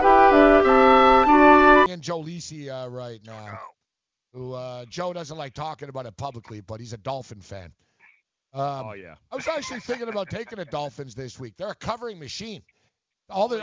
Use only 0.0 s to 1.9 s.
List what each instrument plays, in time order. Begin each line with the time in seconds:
0.00 bassoon E4, clarinet G4, oboe B4, flute G5
0.30 bassoon D4, flute E5
0.63 bassoon C4, oboe E5, flute A5
1.25 bassoon D4, clarinet F#4, oboe D5
1.74 flute B5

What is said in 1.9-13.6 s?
in Joe Lisi uh, right now. Who uh, Joe doesn't like talking about it publicly, but he's a Dolphin fan. Um, oh yeah. I was actually thinking about taking the Dolphins this week. They're a covering machine. All the